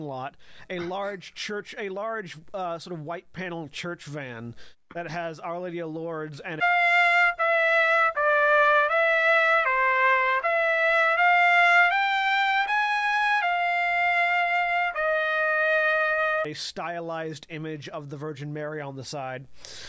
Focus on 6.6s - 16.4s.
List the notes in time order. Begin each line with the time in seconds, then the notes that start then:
6.60 F5
7.38 E5
8.15 D5
8.89 E5
9.65 C5
10.43 E5
11.17 F5
11.90 G5
12.67 G#5
13.41 F5
14.94 D#5